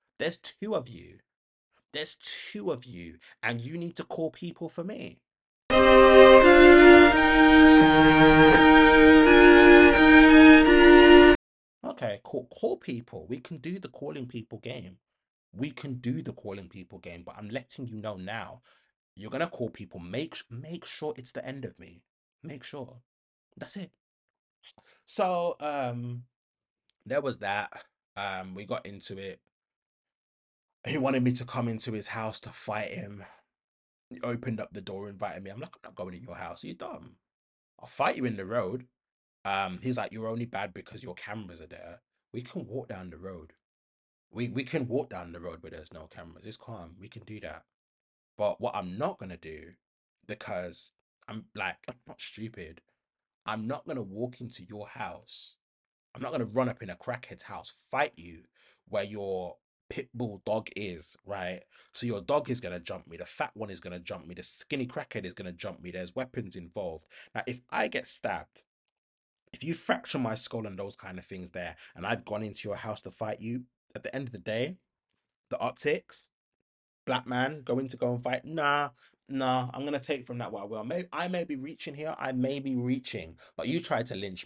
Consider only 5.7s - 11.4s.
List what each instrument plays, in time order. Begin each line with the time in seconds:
5.70 cello C4, viola G4, violin C5 D#5
6.41 cello D4, viola F4, violin F5
6.79 violin A#4
7.09 viola D#4, cello D#4
7.16 violin G5
7.81 cello D#3
8.57 cello D#4
9.24 cello D4, viola F4, violin G#5
9.91 viola D#4, cello D#4, violin G5
10.28 violin G#5
10.64 cello D4, viola F4, violin A#5